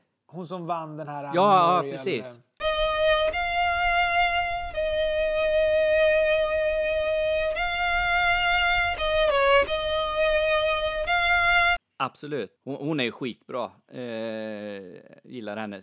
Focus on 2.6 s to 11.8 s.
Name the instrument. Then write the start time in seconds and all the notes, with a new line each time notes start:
violin
2.60 D#5
3.32 F5
4.73 D#5
7.55 F5
8.98 D#5
9.30 C#5
9.67 D#5
11.06 F5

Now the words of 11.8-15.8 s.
Absolut. Hon, hon är ju skitbra. Eh, gillar henne.